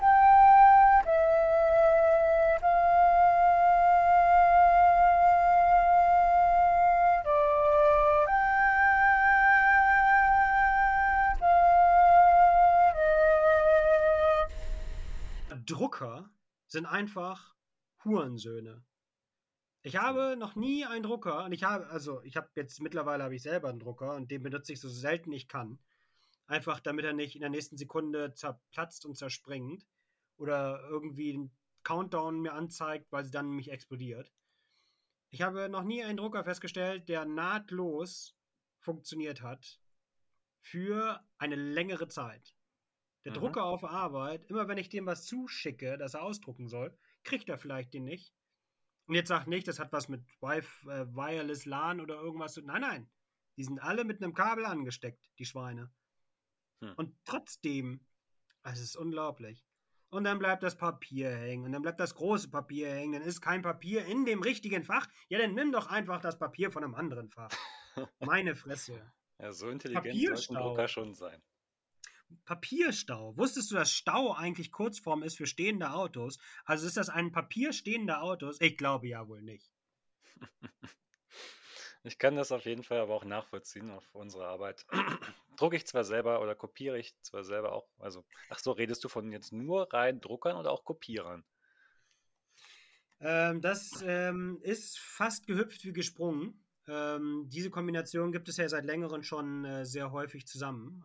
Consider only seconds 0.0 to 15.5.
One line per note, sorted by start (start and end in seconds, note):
0.00 1.03 G5
1.05 2.60 E5
2.61 7.24 F5
7.24 8.26 D5
8.26 11.37 G5
11.40 12.93 F5
12.93 14.48 D#5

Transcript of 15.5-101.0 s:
Drucker sind einfach Hurensöhne. Ich habe noch nie einen Drucker und ich habe, also ich habe jetzt mittlerweile habe ich selber einen Drucker und den benutze ich so selten ich kann. Einfach damit er nicht in der nächsten Sekunde zerplatzt und zerspringt oder irgendwie einen Countdown mir anzeigt, weil sie dann nämlich explodiert. Ich habe noch nie einen Drucker festgestellt, der nahtlos funktioniert hat für eine längere Zeit. Der mhm. Drucker auf Arbeit, immer wenn ich dem was zuschicke, dass er ausdrucken soll, kriegt er vielleicht den nicht und jetzt sagt nicht, das hat was mit Wi äh, Wireless LAN oder irgendwas zu Nein, nein. Die sind alle mit einem Kabel angesteckt, die Schweine. Hm. Und trotzdem, es ist unglaublich. Und dann bleibt das Papier hängen. Und dann bleibt das große Papier hängen. Dann ist kein Papier in dem richtigen Fach. Ja, dann nimm doch einfach das Papier von einem anderen Fach. Meine Fresse. Ja, so intelligent sollte ein Drucker schon sein. Papierstau. Wusstest du, dass Stau eigentlich Kurzform ist für stehende Autos? Also ist das ein Papier stehender Autos? Ich glaube ja wohl nicht. Ich kann das auf jeden Fall aber auch nachvollziehen auf unsere Arbeit. Drucke ich zwar selber oder kopiere ich zwar selber auch. Also, ach so, redest du von jetzt nur rein Druckern oder auch Kopierern? Ähm, das ähm, ist fast gehüpft wie gesprungen. Ähm, diese Kombination gibt es ja seit längerem schon äh, sehr häufig zusammen.